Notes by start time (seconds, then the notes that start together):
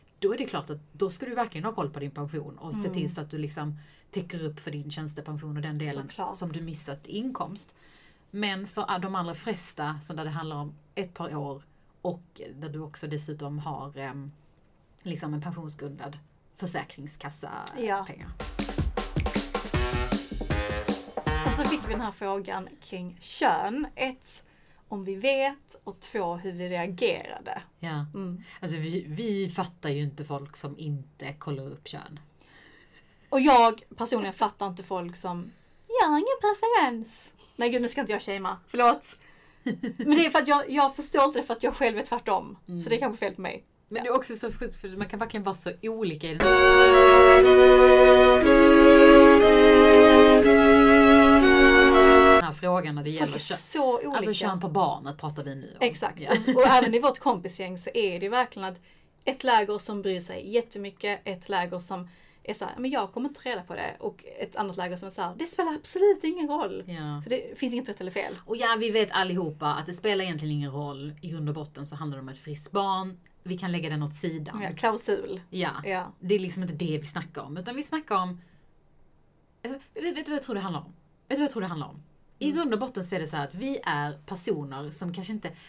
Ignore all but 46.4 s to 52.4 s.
46.40 A#3 F#4 C#5 F#5
46.93 E5
47.41 B3 B4 D#5
48.40 C#4 E4 G#4 C#5
49.40 C4 D#4 D#5
50.41 C#4 E5
51.40 A#3 F#4 F#5
51.93 E5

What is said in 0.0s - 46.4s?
Då är det klart att då ska du verkligen ha koll på din pension och se Mm. till så att du liksom täcker upp för din tjänstepension och den delen Såklart. som du missat inkomst. Men för de allra flesta, så där det handlar om ett par år och där du också dessutom har em, liksom en pensionsgrundad försäkringskassa Ja. Och så fick vi den här frågan kring kön. Ett, om vi vet och två, hur vi reagerade. Ja. Mm. Alltså vi, vi fattar ju inte folk som inte kollar upp kön. Och jag personligen fattar inte folk som Jag har ingen preferens. Nej gud nu ska inte jag shamea. Förlåt. Men det är för att jag, jag förstår inte det för att jag själv är tvärtom. Så det är kanske fel på mig. Men det är också så sjukt för man kan verkligen vara så olika i den